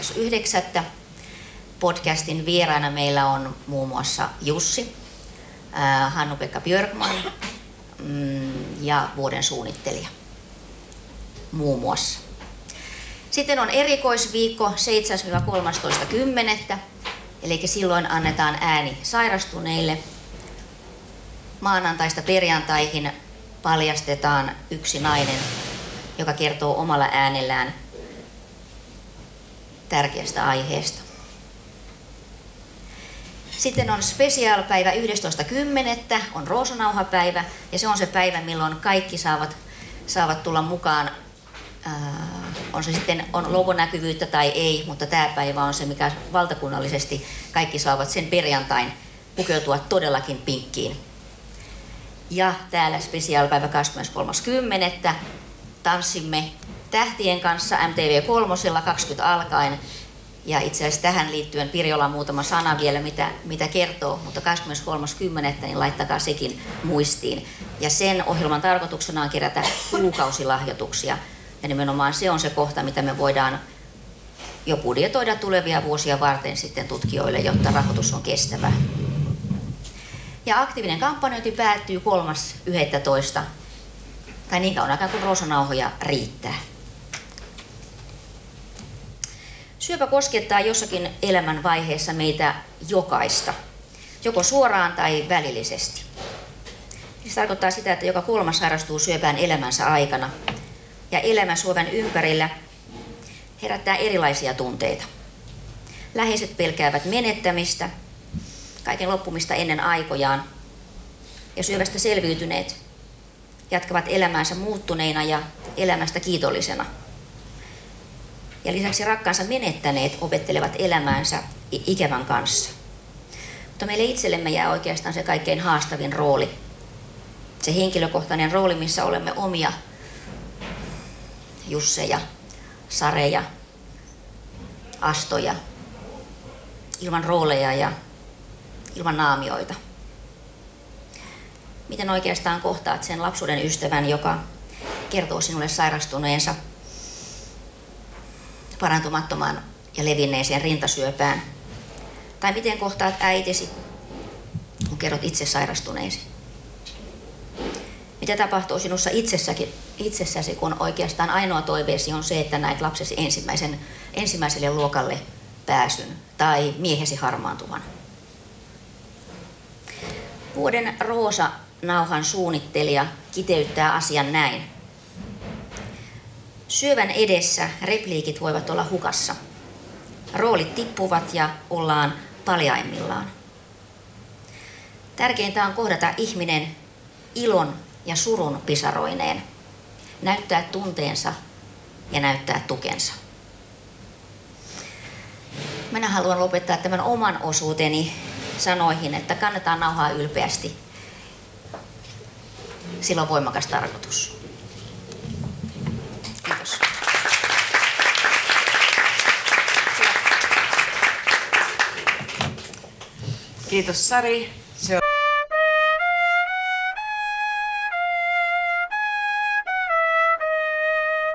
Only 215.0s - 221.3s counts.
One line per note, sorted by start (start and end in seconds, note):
215.00 215.48 D5
215.51 215.98 D#5
215.98 216.45 F5
216.45 216.94 F#5
216.95 217.91 G#5
217.91 218.88 F5
218.90 219.63 G#5
219.66 219.88 F#5
219.88 220.37 E5
220.39 221.35 D#5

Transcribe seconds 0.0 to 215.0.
28.9. Podcastin vieraana meillä on muun muassa Jussi, Hannu-Pekka Björkman mm, ja vuoden suunnittelija muun muassa. Sitten on erikoisviikko 7-13.10. Eli silloin annetaan ääni sairastuneille. Maanantaista perjantaihin paljastetaan yksi nainen, joka kertoo omalla äänellään tärkeästä aiheesta. Sitten on spesiaalpäivä 11.10. on Roosanauha-päivä ja se on se päivä, milloin kaikki saavat, saavat tulla mukaan on se sitten on logonäkyvyyttä tai ei, mutta tämä päivä on se, mikä valtakunnallisesti kaikki saavat sen perjantain pukeutua todellakin pinkkiin. Ja täällä spesiaalpäivä 23.10. tanssimme tähtien kanssa MTV3 20 alkaen. Ja itse asiassa tähän liittyen Pirjolla on muutama sana vielä, mitä, mitä kertoo, mutta 23.10. niin laittakaa sekin muistiin. Ja sen ohjelman tarkoituksena on kerätä kuukausilahjoituksia ja nimenomaan se on se kohta, mitä me voidaan jo budjetoida tulevia vuosia varten sitten tutkijoille, jotta rahoitus on kestävä. Ja aktiivinen kampanjointi päättyy 3.11. tai niin kauan aikaa kuin roosanauhoja riittää. Syöpä koskettaa jossakin elämän vaiheessa meitä jokaista, joko suoraan tai välillisesti. Se tarkoittaa sitä, että joka kolmas sairastuu syöpään elämänsä aikana– ja elämä Suomen ympärillä herättää erilaisia tunteita. Läheiset pelkäävät menettämistä, kaiken loppumista ennen aikojaan. ja syövästä selviytyneet jatkavat elämäänsä muuttuneina ja elämästä kiitollisena. Ja lisäksi rakkaansa menettäneet opettelevat elämäänsä ikävän kanssa. Mutta meille itsellemme jää oikeastaan se kaikkein haastavin rooli. Se henkilökohtainen rooli, missä olemme omia Jusseja, Sareja, Astoja, ilman rooleja ja ilman naamioita. Miten oikeastaan kohtaat sen lapsuuden ystävän, joka kertoo sinulle sairastuneensa parantumattomaan ja levinneeseen rintasyöpään? Tai miten kohtaat äitisi, kun kerrot itse sairastuneesi? Mitä tapahtuu sinussa itsessäkin, itsessäsi, kun oikeastaan ainoa toiveesi on se, että näet lapsesi ensimmäisen, ensimmäiselle luokalle pääsyn tai miehesi harmaantuvan? Vuoden Roosa nauhan suunnittelija kiteyttää asian näin. Syövän edessä repliikit voivat olla hukassa. Roolit tippuvat ja ollaan paljaimmillaan. Tärkeintä on kohdata ihminen ilon ja surun pisaroineen, näyttää tunteensa ja näyttää tukensa. Minä haluan lopettaa tämän oman osuuteni sanoihin, että kannetaan nauhaa ylpeästi. Sillä on voimakas tarkoitus. Kiitos. Kiitos Sari. Se